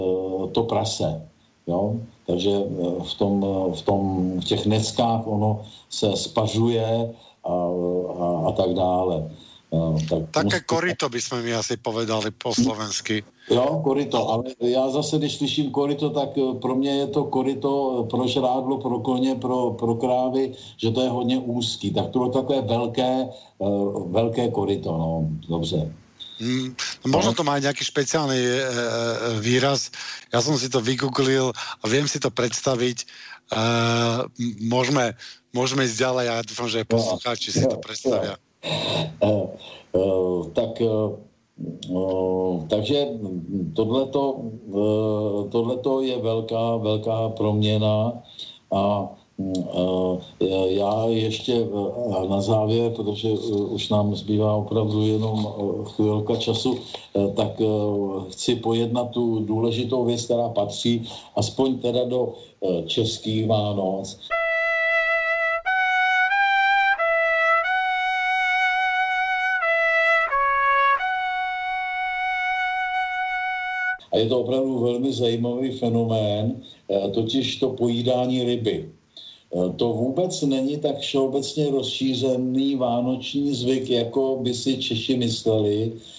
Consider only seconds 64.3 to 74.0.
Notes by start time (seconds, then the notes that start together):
64.30 E5
65.65 F#5
66.30 G5
66.98 E5
67.63 F#5
69.61 E5
70.30 C#5
70.98 F#5